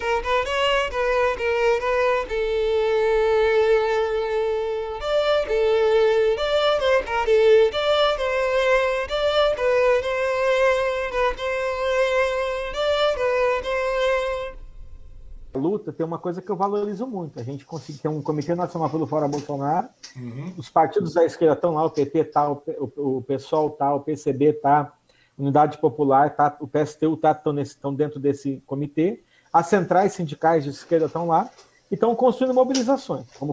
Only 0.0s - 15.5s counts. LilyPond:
\new Staff \with { instrumentName = "violin" } { \time 4/4 \tempo 4 = 132 ais'8 b'8 cis''4 b'4 ais'4 | b'4 a'2.~ | a'2. d''4 | a'2 d''4 c''8 ais'8 |
a'4 d''4 c''2 | d''4 b'4 c''2~ | c''8 b'8 c''2. | d''4 b'4 c''2 | }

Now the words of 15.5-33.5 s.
luta, tem uma coisa que eu valorizo muito. A gente consegue ter um Comitê Nacional pelo Fora Bolsonaro, uhum. os partidos da esquerda estão lá, o PT tá, o, o, o PSOL tá, o PCB tá, Unidade Popular tá, o PSTU tá, estão dentro desse comitê, as centrais sindicais de esquerda estão lá, e estão construindo mobilizações, como